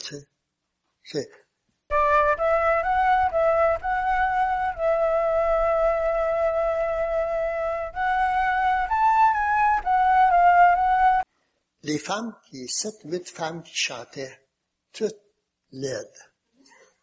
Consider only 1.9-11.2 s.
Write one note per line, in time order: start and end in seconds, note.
1.90 2.37 D5
2.37 2.82 E5
2.82 3.30 F#5
3.31 3.78 E5
3.81 4.74 F#5
4.74 7.93 E5
7.93 8.87 F#5
8.88 9.33 A5
9.33 9.80 G#5
9.84 10.31 F#5
10.31 10.75 F5
10.75 11.22 F#5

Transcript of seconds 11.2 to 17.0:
Les femmes, qui, sept, huit femmes qui chantaient, toutes laides.